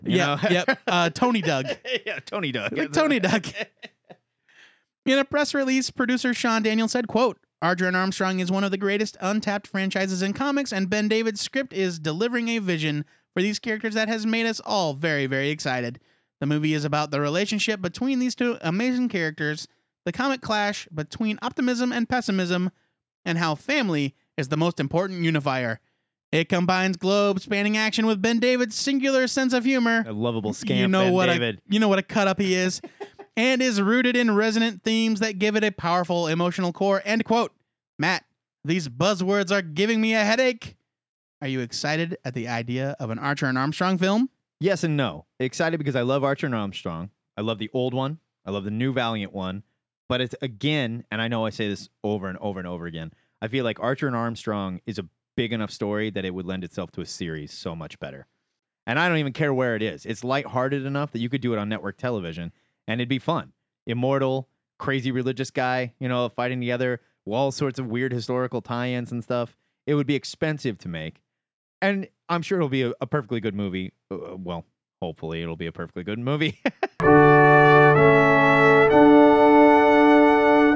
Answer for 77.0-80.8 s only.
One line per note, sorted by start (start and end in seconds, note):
77.00 77.96 D3
77.00 77.95 F#4
77.00 80.75 A4
77.00 77.95 D5
77.95 78.90 A3
77.95 78.88 C#4
77.95 78.88 E5
78.88 80.75 D4
78.88 80.75 F#5